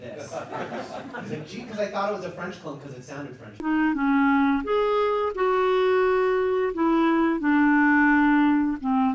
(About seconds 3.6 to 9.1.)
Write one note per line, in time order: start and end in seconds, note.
3.60 3.94 D#4
3.94 4.63 C#4
4.63 5.32 G#4
5.35 6.73 F#4
6.73 7.39 E4
7.39 8.77 D4
8.80 9.14 C4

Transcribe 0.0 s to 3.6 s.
this. He's like, gee, because I thought it was a French cologne because it sounded French,